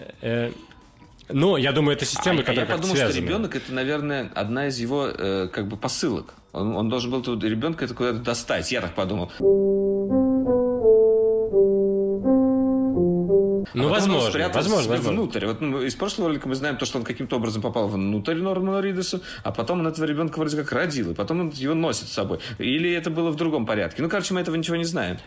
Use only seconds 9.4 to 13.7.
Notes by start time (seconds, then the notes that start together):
9.40 G3
10.09 C4
10.45 B3
10.80 A3
11.51 G3
12.23 C4
12.95 F3
13.28 G3